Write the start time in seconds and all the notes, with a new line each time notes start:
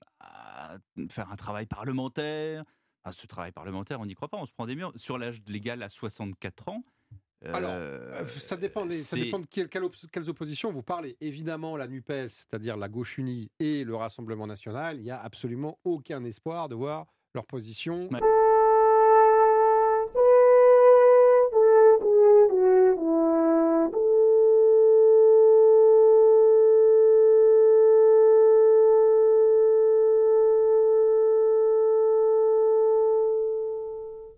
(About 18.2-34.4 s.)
18.20 A4
20.14 B4
21.52 A4
22.01 G#4
22.49 F#4
22.96 E4
23.92 A4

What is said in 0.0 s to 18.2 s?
ah, faire un travail parlementaire. Ce travail parlementaire, on n'y croit pas, on se prend des murs. Sur l'âge légal à 64 ans. Alors, euh, euh, ça dépend, des- ça dépend de quelles oppositions vous parlez. Évidemment, la NUPES, c'est-à-dire la gauche unie et le Rassemblement national, il n'y a absolument aucun espoir de voir leur position Ouais.